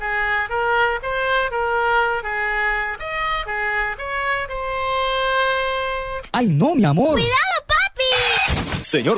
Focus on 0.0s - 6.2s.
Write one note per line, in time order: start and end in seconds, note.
0.00 0.49 G#4
0.49 0.99 A#4
1.02 1.51 C5
1.51 2.23 A#4
2.23 2.97 G#4
2.99 3.46 D#5
3.46 3.96 G#4
3.98 4.48 C#5
4.48 6.22 C5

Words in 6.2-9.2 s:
¡Ay, no, mi amor! ¡Cuidado! Señor